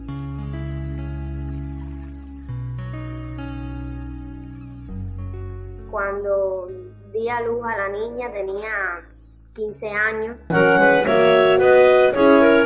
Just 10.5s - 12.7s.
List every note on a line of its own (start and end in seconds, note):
10.50 10.78 F#3
10.50 11.04 C#4
10.50 10.79 A#4
10.50 11.05 F#5
10.78 11.05 G#3
10.78 11.06 B4
11.05 11.59 A#3
11.05 12.15 F#4
11.05 11.58 C#5
11.05 11.59 E5
11.58 12.13 B3
11.58 12.12 B4
11.58 12.12 D#5
12.12 12.65 C#4
12.12 12.65 E4
12.12 12.40 G#4
12.12 12.65 C#5
12.40 12.65 A#4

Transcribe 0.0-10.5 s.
A luz a la niña tenía 15 años.